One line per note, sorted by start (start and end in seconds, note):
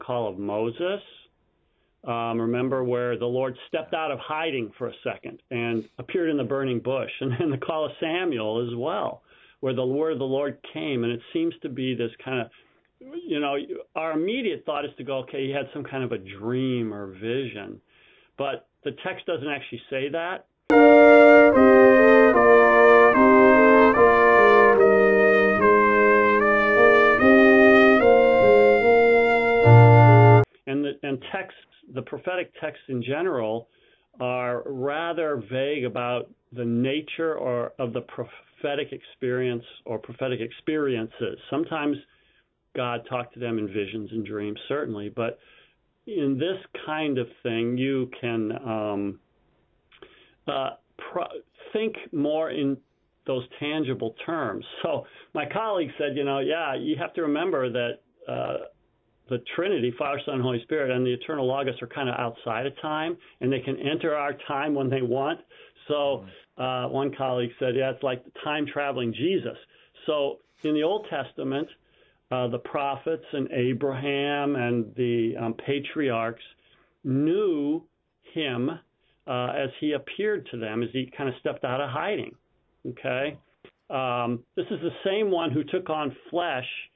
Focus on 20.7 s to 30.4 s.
20.70 21.51 D4
20.70 21.52 A#4
20.70 21.55 D5
20.70 21.51 F5
21.52 22.32 C4
21.52 21.95 G4
21.52 22.32 C5
21.52 22.34 D#5
21.95 22.33 A4
22.32 23.13 A#3
22.32 23.12 F4
22.32 23.14 A#4
22.32 23.13 D5
23.12 23.95 C4
23.12 23.93 D#4
23.12 23.54 G4
23.12 23.93 C5
23.54 23.95 A4
23.93 24.36 A#3
23.93 24.76 F4
23.93 25.59 A#4
23.93 24.74 D5
24.36 24.74 G#3
24.74 25.55 G3
24.74 29.61 D#4
24.74 25.60 D#5
25.56 26.76 G#3
25.56 27.19 G#4
25.56 26.40 C5
26.40 27.19 D5
26.76 27.16 A#3
27.19 27.99 C4
27.19 27.99 G4
27.19 28.00 D#5
27.99 28.40 A#3
27.99 28.80 C5
27.99 30.43 F5
28.41 28.80 G#3
28.80 29.61 A#3
28.80 30.04 A#4
29.61 30.44 A#2
29.61 30.42 D4
30.04 30.44 G#4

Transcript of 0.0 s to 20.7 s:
call of Moses. Um, remember where the Lord stepped out of hiding for a second and appeared in the burning bush, and then the call of Samuel as well, where the word of the Lord came. And it seems to be this kind of, you know, our immediate thought is to go, okay, he had some kind of a dream or vision. But the text doesn't actually say that,